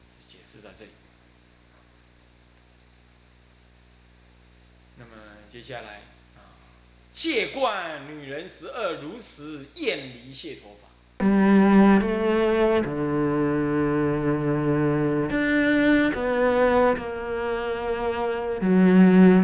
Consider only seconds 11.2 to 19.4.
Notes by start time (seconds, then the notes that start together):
11.20 G3
12.01 A3
12.84 D3
15.29 D4
16.14 B3
16.96 A#3
18.61 F#3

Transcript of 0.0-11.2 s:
解释在这里。那么接下来，戒观女人十二如实厌离谢陀法，